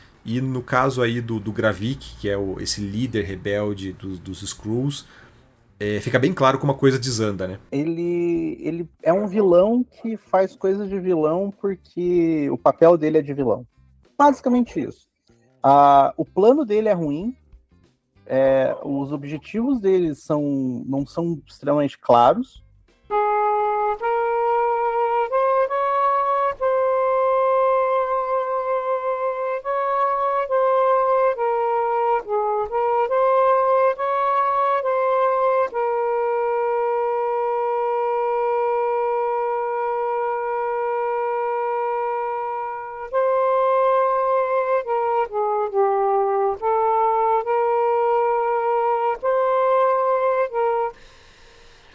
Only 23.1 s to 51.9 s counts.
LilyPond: \new Staff \with { instrumentName = "saxophone" } { \time 4/4 \tempo 4 = 69 gis'4 ais'4. c''8 cis''4 | c''2.~ c''8 cis''8~ | cis''8 c''4 ais'4 gis'8 ais'8 c''8~ | c''8 cis''4 c''4 ais'4.~ |
ais'1~ | ais'2. c''4~ | c''4 ais'8 gis'8 g'4 a'4 | ais'2 c''4. ais'8 | }